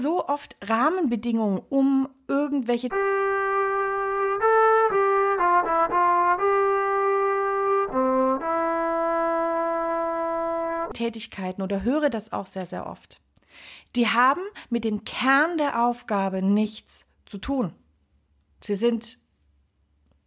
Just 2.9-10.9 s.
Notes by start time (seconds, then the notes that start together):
2.91 G4
4.40 A4
4.90 G4
5.38 F4
5.65 E4
5.90 F4
6.38 G4
7.91 C4
8.40 E4